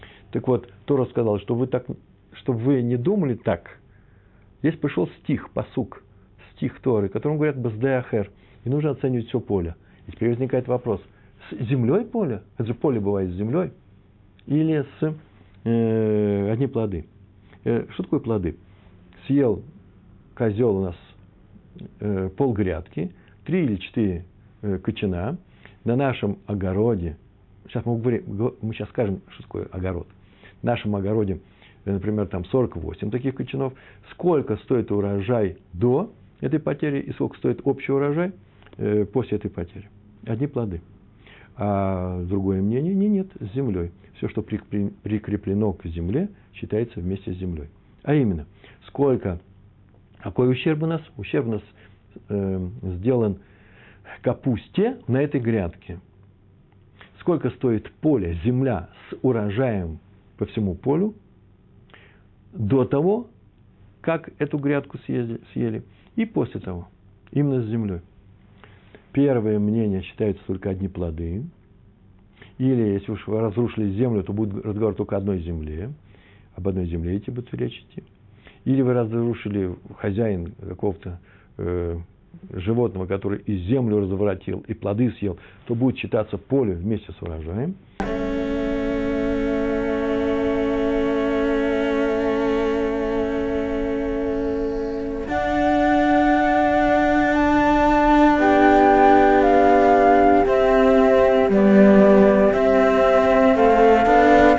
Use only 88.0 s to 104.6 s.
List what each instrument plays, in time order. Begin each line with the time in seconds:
88.00 cello A3 C#4, horn A4, flute E5
95.27 cello D4, flute F#5
97.34 flute A5
98.37 cello B3, horn G4, flute G5
99.42 flute F5
100.45 cello C4, flute E5
101.48 cello G3 B3, flute D5
102.53 cello C4, flute E5
103.54 cello A3, horn A4, flute F5
104.05 cello B3 D4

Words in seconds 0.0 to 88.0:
Так вот, Тора сказал, что вы, так, чтобы вы не думали так. Здесь пришел стих, посук, стих Торы, которым говорят «Баздеахер», и нужно оценивать все поле. И теперь возникает вопрос, с землей поле? Это же поле бывает с землей. Или с э, одни плоды. Э, что такое плоды? Съел козел у нас э, пол грядки, три или четыре э, кочана на нашем огороде. Сейчас мы, говорим, мы сейчас скажем, что такое огород. В нашем огороде, э, например, там 48 таких кочанов. Сколько стоит урожай до этой потери и сколько стоит общий урожай э, после этой потери? Одни плоды. А другое мнение, не, нет, с землей. Все, что прикреплено к земле, считается вместе с землей. А именно, сколько, какой ущерб у нас? Ущерб у нас э, сделан капусте на этой грядке. Сколько стоит поле, земля с урожаем по всему полю до того, как эту грядку съели, съели и после того, именно с землей первое мнение считается только одни плоды. Или, если уж вы разрушили землю, то будет разговор только одной земле. Об одной земле идти будет речь идти. Или вы разрушили хозяин какого-то э, животного, который и землю разворотил, и плоды съел, то будет считаться поле вместе с урожаем.